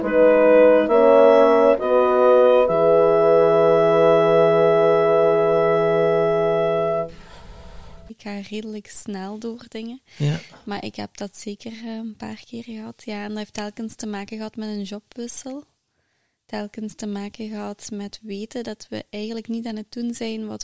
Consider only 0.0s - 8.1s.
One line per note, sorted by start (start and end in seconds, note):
0.00 0.87 G#3
0.00 0.90 D#4
0.00 0.88 B4
0.00 0.87 B4
0.87 1.75 A#3
0.87 1.78 C#4
0.87 1.78 C#5
0.87 1.76 E5
1.78 2.68 B3
1.78 2.66 F#4
1.78 7.08 B4
1.78 2.67 D#5
2.67 7.09 E3
2.67 7.08 G#4
2.67 7.08 E5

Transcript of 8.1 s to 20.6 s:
Ik ga redelijk snel door dingen. Ja. Maar ik heb dat zeker een paar keer gehad. Ja, en dat heeft telkens te maken gehad met een jobwissel telkens te maken gehad met weten dat we eigenlijk niet aan het doen zijn wat